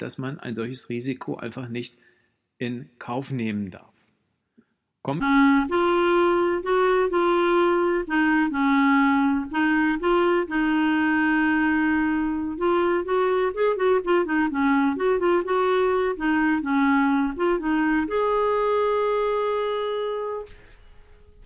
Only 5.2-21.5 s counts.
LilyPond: \new Staff \with { instrumentName = "clarinet" } { \time 4/4 \tempo 4 = 126 cis'4 f'2 fis'4 | f'2 dis'4 cis'4~ | cis'4 dis'4 f'4 dis'4~ | dis'2.~ dis'8 f'8~ |
f'8 fis'4 gis'8 fis'8 f'8 dis'8 cis'8~ | cis'8 fis'8 f'8 fis'4. dis'4 | cis'4. f'8 dis'4 gis'4~ | gis'1 | }